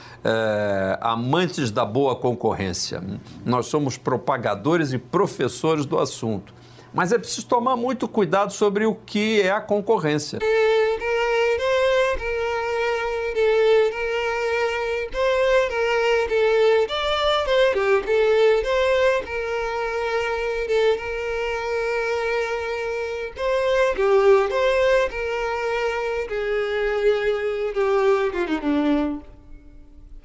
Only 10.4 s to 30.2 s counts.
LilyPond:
\new Staff \with { instrumentName = "violin" } { \time 4/4 \tempo 4 = 102 a'4 ais'4 c''4 ais'4~ | ais'4 a'4 ais'2 | c''4 ais'4 a'4 d''4 | c''8 g'8 a'4 c''4 ais'4~ |
ais'4. a'8 ais'2~ | ais'2 c''4 g'4 | c''4 ais'2 gis'4~ | gis'4. g'4 f'16 dis'16 d'4 | }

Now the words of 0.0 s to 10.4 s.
é, amantes da boa concorrência. Nós somos propagadores e professores do assunto. Mas é preciso tomar muito cuidado sobre o que é a concorrência.